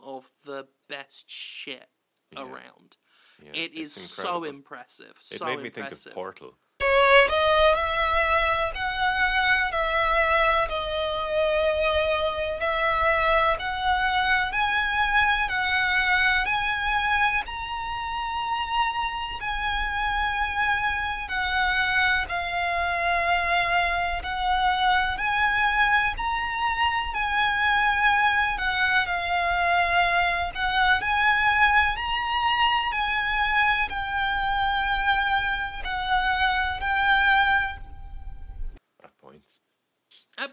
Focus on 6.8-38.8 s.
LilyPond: \new Staff \with { instrumentName = "violin" } { \time 4/4 \tempo 4 = 62 cis''8 dis''8 e''4 fis''4 e''4 | dis''2 e''4 fis''4 | gis''4 fis''4 gis''4 ais''4~ | ais''4 gis''2 fis''4 |
f''2 fis''4 gis''4 | ais''4 gis''4. fis''8 f''4~ | f''8 fis''8 gis''4 ais''4 gis''4 | g''2 fis''4 g''4 | }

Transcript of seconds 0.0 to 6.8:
of the best shit around. Yeah, it's is so impressive. It so made me impressive. think of Portal